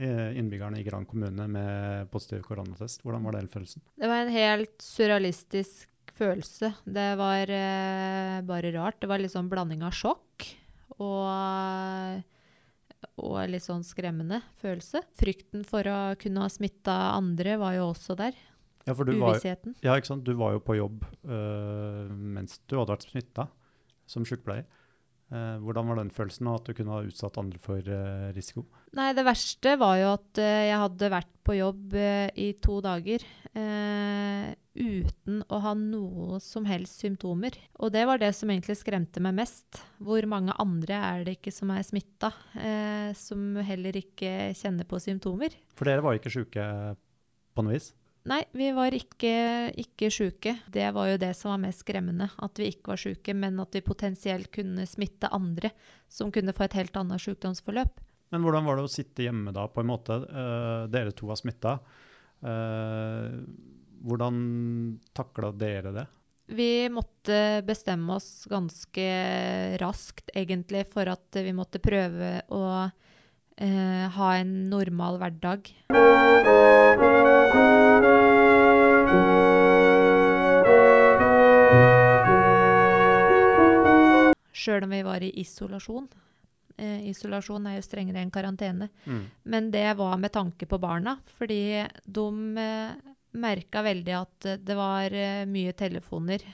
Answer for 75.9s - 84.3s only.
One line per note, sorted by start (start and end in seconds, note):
75.90 76.44 A#3
75.90 76.43 C#4
75.90 76.43 A#4
75.90 76.43 G5
76.43 76.96 G#3
76.43 76.95 D#4
76.43 76.96 C5
76.43 76.96 G#5
76.95 77.52 A#3
76.95 77.48 C#4
76.95 77.51 C#5
77.02 77.24 F5
77.24 78.02 F#5
77.52 77.99 C4
77.52 78.02 D#4
77.52 79.09 G#4
77.99 79.05 C#4
77.99 80.65 C#4
77.99 79.06 F5
79.06 80.65 F#3
79.06 80.41 A#4
79.06 80.64 F#5
80.41 81.19 C#5
80.64 81.17 A#3
80.64 84.33 F#4
80.64 81.16 E5
81.18 81.70 B3
81.18 82.24 B4
81.18 82.23 D#5
81.71 82.24 B2
82.23 83.28 F#3
82.23 84.10 A#4
82.23 83.81 C#5
83.28 83.54 F#4
83.57 83.83 E4
83.83 84.33 D#4
83.83 84.33 F#5
84.10 84.33 C5